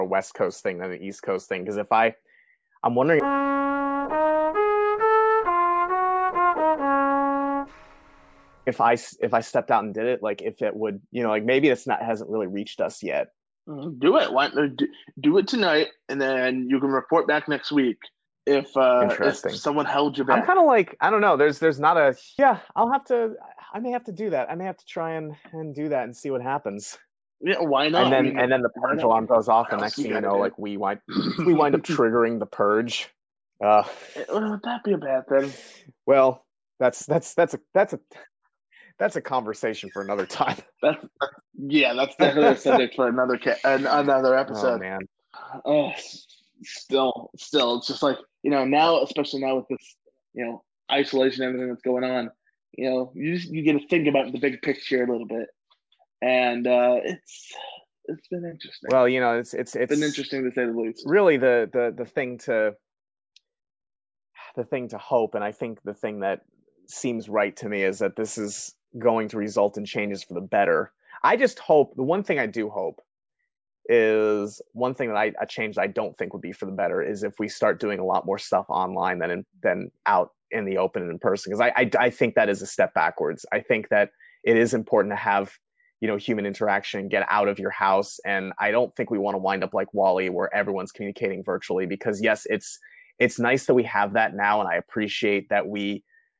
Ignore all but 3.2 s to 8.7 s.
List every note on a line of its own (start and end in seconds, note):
3.20 4.09 C#4
4.10 4.54 D#4
4.54 4.98 G#4
4.99 5.43 A4
5.45 5.89 F4
5.89 6.33 F#4
6.34 6.56 F4
6.57 6.78 D#4
6.78 7.67 C#4